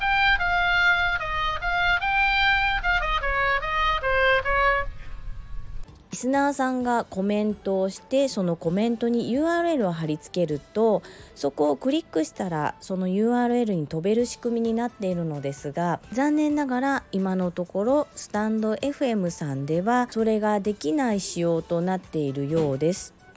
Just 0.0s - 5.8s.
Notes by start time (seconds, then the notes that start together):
0.00 G5
0.39 F5
1.19 D#5
1.61 F5
2.00 G5
2.83 F5
3.00 D#5
3.21 C#5
3.60 D#5
4.02 C5
4.44 C#5